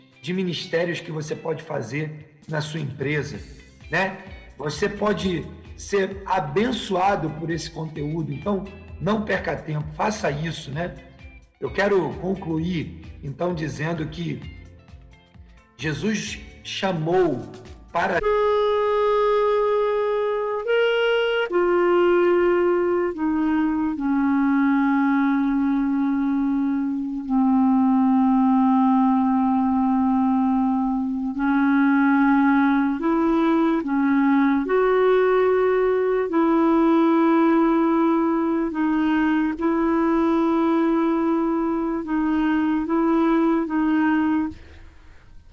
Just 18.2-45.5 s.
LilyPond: \new Staff \with { instrumentName = "clarinet" } { \time 4/4 \tempo 4 = 73 gis'2. ais'4 | f'2 dis'4 cis'4~ | cis'2. c'4~ | c'1 |
cis'2 e'4 cis'4 | fis'2 e'2~ | e'4 dis'4 e'2~ | e'4 dis'4 e'4 dis'4 | }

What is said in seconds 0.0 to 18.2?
de ministérios que você pode fazer na sua empresa, né? Você pode ser abençoado por esse conteúdo. Então, não perca tempo, faça isso, né? Eu quero concluir então dizendo que Jesus chamou para